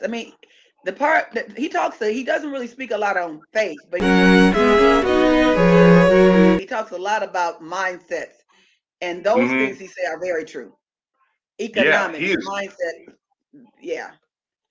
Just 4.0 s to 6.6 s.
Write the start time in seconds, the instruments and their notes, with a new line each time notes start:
4.00 cello F#3, viola C#4, violin A#4 F#5
4.53 cello G#3, viola B3, violin G#4 E5
4.77 cello A#3, viola C#4
5.02 cello B3, violin F#4 D#5
5.08 viola D#4
5.31 violin B4
5.55 cello F3, viola G#4, violin C#5
6.06 cello F#3, viola F#4, violin A#4
6.34 viola E4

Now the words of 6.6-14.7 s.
he talks a lot about mindsets, and those mm-hmm. things he say are very true. Economics, yeah, mindset, yeah.